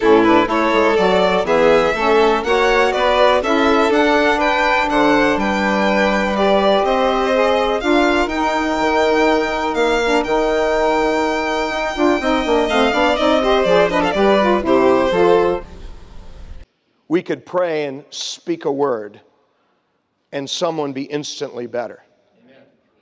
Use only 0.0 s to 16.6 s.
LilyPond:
<<
  \new Staff \with { instrumentName = "violin" } { \time 4/4 \tempo 4 = 123 a'8 b'8 cis''4 d''4 e''4~ | e''4 fis''4 d''4 e''4 | fis''4 g''4 fis''4 g''4~ | g''4 d''4 dis''2 |
f''4 g''2. | f''4 g''2.~ | g''2 f''4 dis''4 | d''8 dis''16 f''16 d''4 c''2 | }
  \new Staff \with { instrumentName = "violin" } { \time 4/4 e'4 a'2 gis'4 | a'4 cis''4 b'4 a'4~ | a'4 b'4 c''4 b'4~ | b'2 c''2 |
ais'1~ | ais'1~ | ais'4 dis''4. d''4 c''8~ | c''8 b'16 a'16 b'4 g'4 a'4 | }
  \new Staff \with { instrumentName = "saxophone" } { \time 4/4 cis'8 d'8 e'4 fis'4 b4 | cis'4 fis'2 e'4 | d'1~ | d'4 g'2 gis'4 |
f'4 dis'2.~ | dis'8 d'8 dis'2.~ | dis'8 f'8 dis'8 d'8 c'8 d'8 dis'8 g'8 | gis'8 d'8 g'8 f'8 e'4 f'4 | }
  \new Staff \with { instrumentName = "bassoon" } { \time 4/4 a,4 a8 gis8 fis4 e4 | a4 ais4 b4 cis'4 | d'2 d4 g4~ | g2 c'2 |
d'4 dis'4 dis2 | ais4 dis2. | dis'8 d'8 c'8 ais8 a8 b8 c'4 | f4 g4 c4 f4 | }
>>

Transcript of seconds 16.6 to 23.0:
we could pray and speak a word and someone be instantly better?